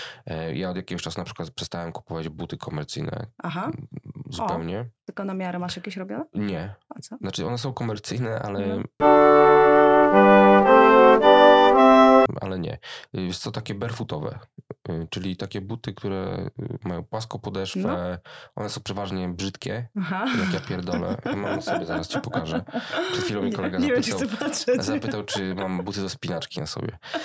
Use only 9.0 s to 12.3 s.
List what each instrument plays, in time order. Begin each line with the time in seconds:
9.00 bassoon D3, trombone D4, saxophone F#4, clarinet A4
10.09 bassoon G3, saxophone G4, clarinet B4
10.63 bassoon A3, trombone C4, clarinet C5
10.91 saxophone F#4
11.19 bassoon B3, trombone D4, saxophone G4, clarinet D5
11.71 trombone C4, bassoon C4, clarinet E5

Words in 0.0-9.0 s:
E, Ja od jakiegoś czasu na przykład przestałem kupować buty komercyjne Aha, zupełnie. tylko na miarę masz jakieś robione? Nie. A co? Znaczy one są komercyjne, ale, Mhm.